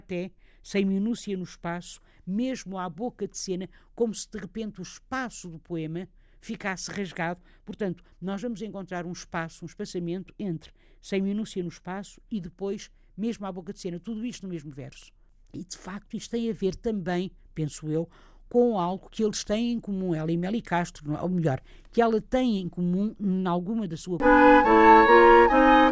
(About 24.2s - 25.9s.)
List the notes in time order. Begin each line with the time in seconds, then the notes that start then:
24.20 B3 D4 B4 G#5
24.63 A3 E4 C#5 A5
25.05 A#3 F4 A#5
25.47 C4 D#4 D#5 G#5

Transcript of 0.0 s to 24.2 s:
até, sem minúcia no espaço, mesmo à boca de cena, como se de repente o espaço do poema ficasse rasgado. Portanto, nós vamos encontrar um espaço, um espaçamento entre sem minúcia no espaço e depois, mesmo à boca de cena, tudo isto no mesmo verso. E de facto, isto tem a ver também, penso eu, com algo que eles têm em comum, ela e Meli Castro, ou melhor, que ela tem em comum em alguma da sua